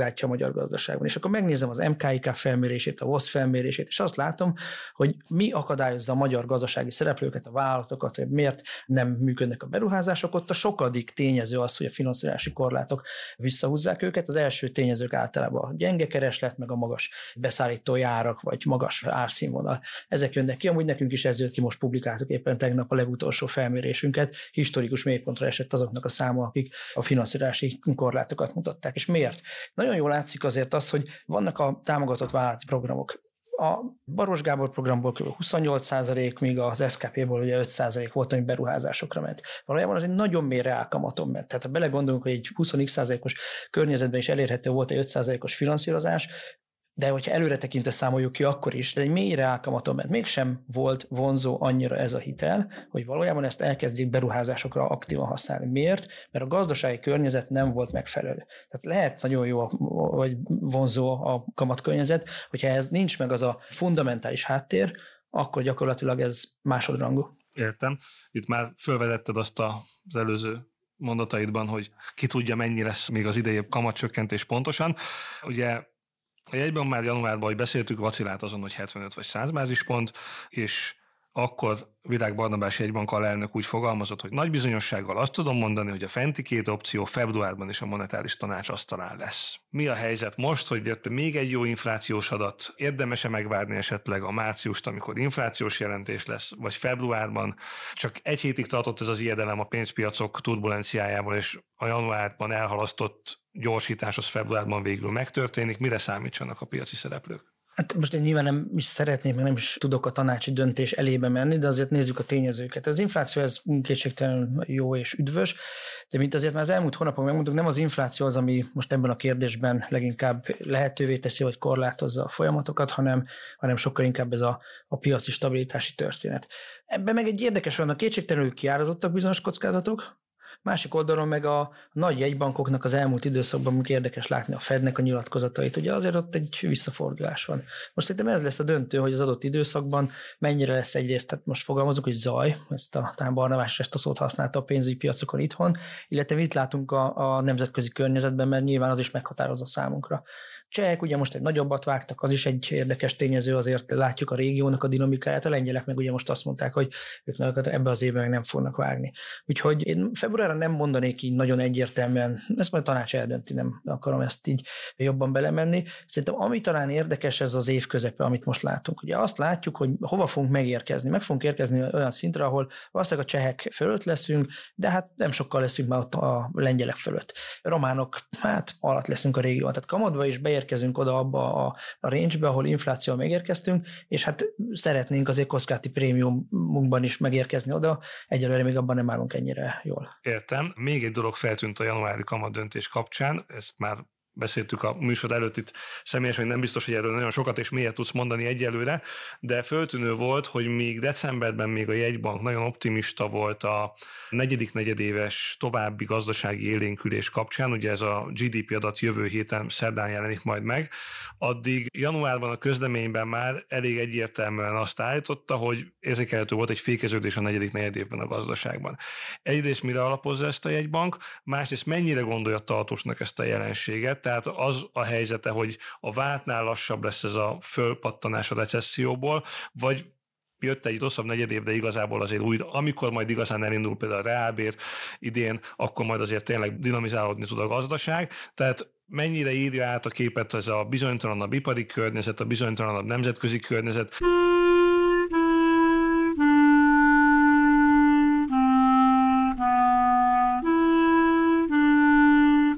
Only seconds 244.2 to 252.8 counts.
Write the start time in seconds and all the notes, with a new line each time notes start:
244.21 F4
245.30 E4
246.36 D4
248.48 C4
249.57 B3
250.62 E4
251.68 D4